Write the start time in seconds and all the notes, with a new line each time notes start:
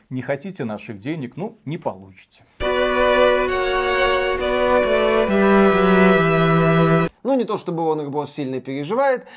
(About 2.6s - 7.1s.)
2.60 B3 F#4 B4 D5
3.47 A#3 C#5 F#5
4.38 B3 B4 D5
4.84 A3
5.27 G3 G4 E5
5.72 F#3
6.16 E3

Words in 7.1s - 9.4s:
Ну, не то чтобы Warner Bros. сильно переживает.